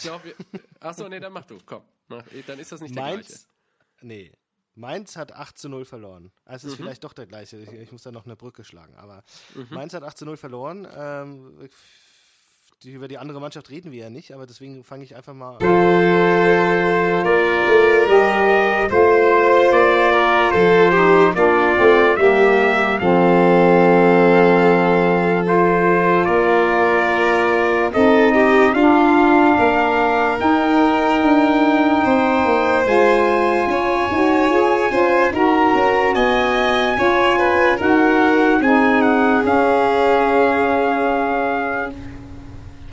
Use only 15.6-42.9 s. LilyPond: <<
  \new Staff \with { instrumentName = "trumpet" } { \time 4/4 \tempo 4 = 73 c''2 d''4 dis''4 | c''4 d''4 c''4 d''4 | e''4 f''2. | c''4 d''2 dis''4 |
f''2 g''2~ | g''4 gis''2. | ais''4 gis''2 fis''4 | gis''8 fis''8 f''2. | }
  \new Staff \with { instrumentName = "violin" } { \time 4/4 a'2 ais'2 | c''4. ais'8 a'8 g'8 f'4 | g'4 a'2.~ | a'4 ais'2 a'8 g'8 |
f'4 ais'2. | c''2 cis''4. c''8 | ais'4 dis''4 cis''8 b'8 ais'4 | gis'1 | }
  \new Staff \with { instrumentName = "saxophone" } { \time 4/4 f'2. g'4 | f'2~ f'8 dis'8 d'8 c'8 | ais4 c'2. | f'2. dis'4 |
d'2 dis'2~ | dis'4 f'4. fis'8 gis'8 f'8 | fis'2 f'4 fis'4 | dis'4 cis'2. | }
  \new Staff \with { instrumentName = "tuba" } { \time 4/4 f2 ais8 a8 g4 | a4 ais4 f4 ais8 a8 | g4 f2.~ | f4 ais2 c'4 |
d'4 ais4 dis'4 d'4 | c'8 ais8 gis4 cis'8 dis'8 f'8 cis'8 | dis'8 cis'8 b4 cis'4 dis'4 | c'4 cis'2. | }
>>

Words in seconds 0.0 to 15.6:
ich glaube, achso, nee, dann mach du, komm. Mach, dann ist das nicht der gleiche. Mainz. Nee. Mainz hat 8 zu 0 verloren. Also Mhm. ist vielleicht doch der gleiche. Ich, ich muss da noch eine Brücke schlagen. Aber Mainz hat 8 zu 0 verloren. Ähm, die, über die andere Mannschaft reden wir ja nicht, aber deswegen fange ich einfach mal